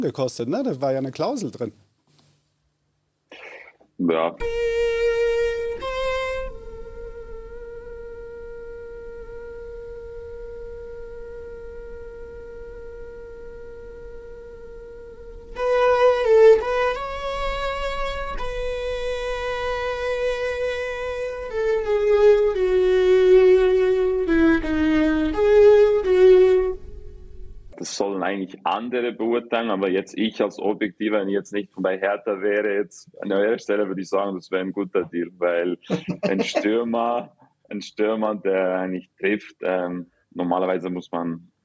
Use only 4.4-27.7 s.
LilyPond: \new Staff \with { instrumentName = "viola" } { \time 4/4 \tempo 4 = 86 ais'2 c''4 ais'4~ | ais'1~ | ais'1~ | ais'1 |
b'4 a'8 b'8 cis''2 | b'1~ | b'8 a'8 gis'4 fis'2~ | fis'8 e'8 dis'4 gis'4 fis'4 | }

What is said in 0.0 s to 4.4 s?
gekostet. Ne? Das war ja eine Klausel drin. Ja,